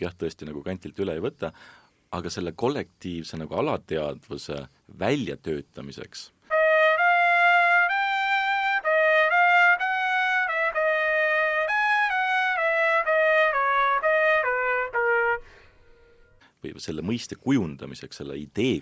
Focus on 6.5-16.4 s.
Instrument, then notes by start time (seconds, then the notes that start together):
trumpet
6.50 D#5
6.97 F5
7.89 G5
8.84 D#5
9.30 F5
9.79 F#5
10.48 E5
10.74 D#5
11.67 G#5
12.10 F#5
12.57 E5
13.05 D#5
13.52 C#5
14.02 D#5
14.43 B4
14.93 A#4